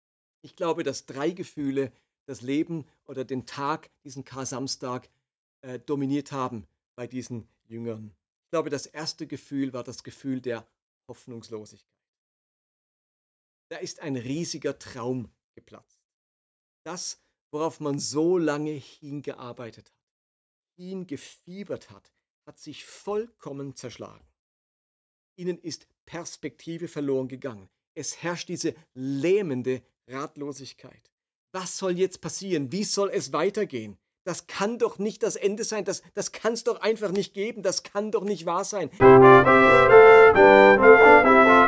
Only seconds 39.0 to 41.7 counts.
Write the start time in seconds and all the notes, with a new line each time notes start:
39.00 C3 E4 G4 C5
39.21 F4 D5
39.43 C4 G4 C5 E5
39.69 B3
39.88 A3 A4 F5
40.34 G3 D4 B4 G5
40.76 A3 C4 A4 F5
41.03 B3 D4
41.22 C4 E4 G4 E5
41.44 F4 A4